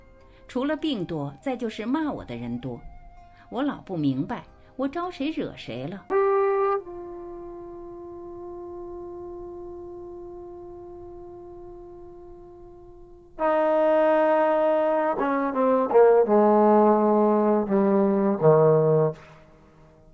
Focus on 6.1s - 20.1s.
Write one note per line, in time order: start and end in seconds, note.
6.10 6.79 G4
6.79 13.38 F4
13.38 15.17 D#4
15.19 15.53 C#4
15.53 15.89 C4
15.91 16.26 A#3
16.26 17.66 G#3
17.66 18.38 G3
18.41 19.12 D#3